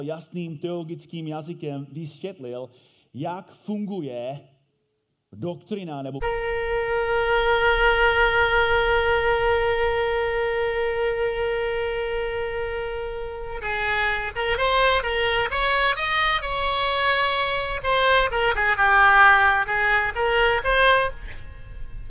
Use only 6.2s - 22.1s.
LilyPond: \new Staff \with { instrumentName = "oboe" } { \time 4/4 \tempo 4 = 129 ais'1~ | ais'1~ | ais'1~ | ais'1 |
gis'4. ais'8 c''4 ais'4 | cis''4 dis''4 cis''2~ | cis''4 c''4 ais'8 gis'8 g'4~ | g'4 gis'4 ais'4 c''4 | }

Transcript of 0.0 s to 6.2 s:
jasným teologickým jazykem vysvětlil, jak funguje doktrina nebo